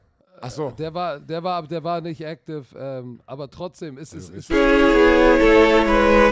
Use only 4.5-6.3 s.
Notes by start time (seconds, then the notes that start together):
4.50 C#4 E4 G#4 C#5
4.92 B3
5.39 A3 A4
5.86 G#3 B4